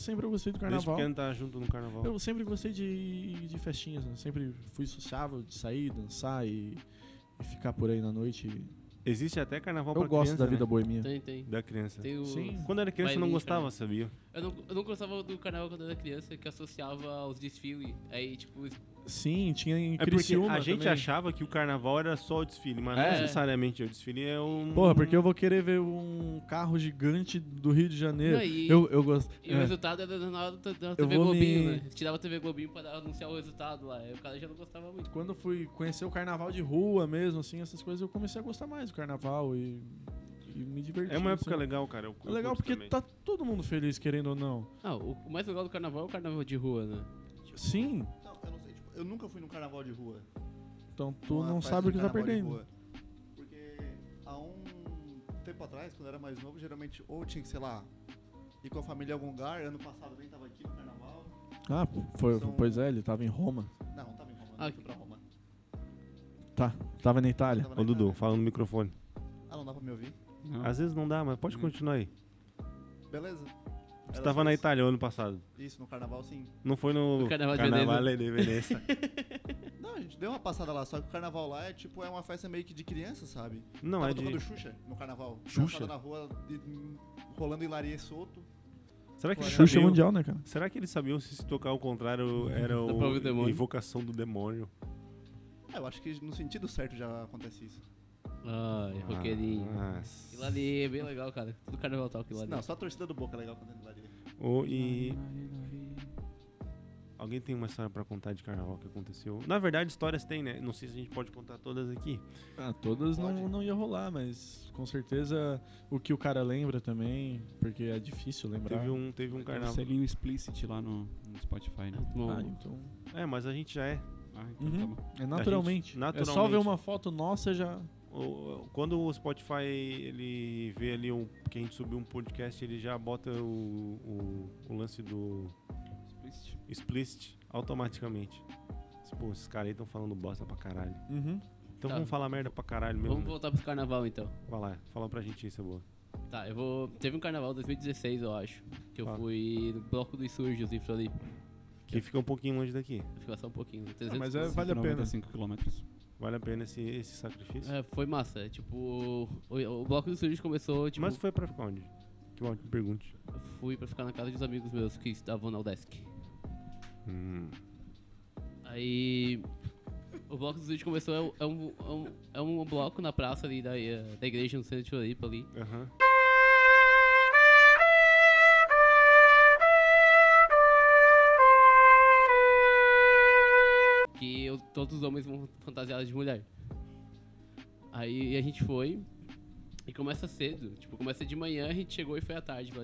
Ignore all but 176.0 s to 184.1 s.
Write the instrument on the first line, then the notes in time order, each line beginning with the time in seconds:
trumpet
176.00 C5
177.32 D5
177.79 E5
178.69 D5
179.59 E5
180.50 D5
181.38 C5
182.27 B4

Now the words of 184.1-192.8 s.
que eu- todos os homens vão fantasiados de mulher. Aí a gente foi, e começa cedo, tipo, começa de manhã, a gente chegou e foi à tarde, a